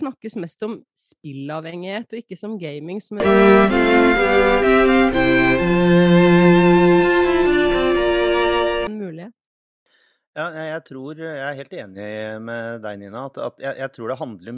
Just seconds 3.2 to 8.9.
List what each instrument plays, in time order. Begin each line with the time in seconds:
3.20 cello G3, viola A#3, violin G4 E5
3.67 cello A3, viola C4, violin F4 F5
4.14 viola G3, cello B3, violin G4
4.62 viola C4, cello C4, violin E5
4.86 violin F5
5.12 cello C3, viola E4, violin C5 G5
5.58 cello F3, viola F4, violin A5
7.01 cello F4
7.23 cello E4
7.45 cello D4, violin D5
7.73 cello C4
7.94 cello A#3, violin A#5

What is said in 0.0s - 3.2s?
snakkes mest om spillavhengighet og ikke som gaming som